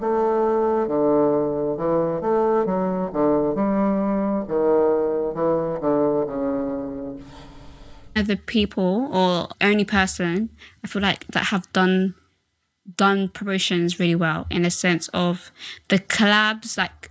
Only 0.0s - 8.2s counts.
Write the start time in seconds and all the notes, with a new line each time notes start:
0.00 A3
0.87 D3
1.77 E3
2.21 A3
2.65 F#3
3.12 D3
3.54 G3
4.48 D#3
5.34 E3
5.80 D3
6.26 C#3